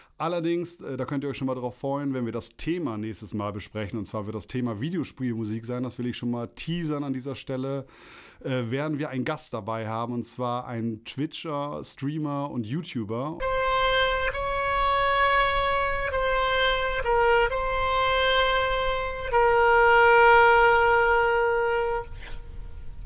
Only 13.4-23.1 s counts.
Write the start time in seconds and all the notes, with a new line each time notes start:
13.40 C5
14.33 C#5
16.11 C5
17.04 A#4
17.50 C5
19.31 A#4